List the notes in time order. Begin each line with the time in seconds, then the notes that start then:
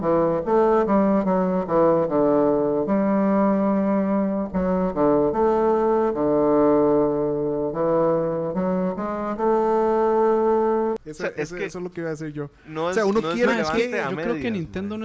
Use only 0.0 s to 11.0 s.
0.00 E3
0.45 A3
0.86 G3
1.24 F#3
1.67 E3
2.08 D3
2.86 G3
4.53 F#3
4.93 D3
5.32 A3
6.13 D3
7.72 E3
8.53 F#3
8.96 G#3
9.36 A3